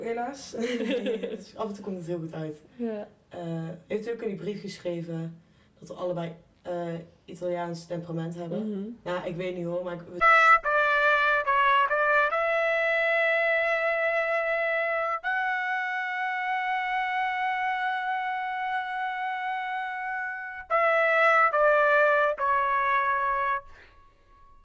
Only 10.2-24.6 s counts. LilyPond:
\new Staff \with { instrumentName = "trumpet" } { \time 4/4 \tempo 4 = 143 e''4 d''2 cis''4 | d''4 e''2.~ | e''1 | fis''1~ |
fis''1~ | fis''1~ | fis''4 e''2 d''4~ | d''4 cis''2. | }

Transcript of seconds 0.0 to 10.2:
helaas. dus af en toe komt het heel goed uit. ja. Eh heeft ook in die brief geschreven dat we allebei eh, Italiaans temperament hebben. Mhm. Nou, ik weet niet hoor, maar we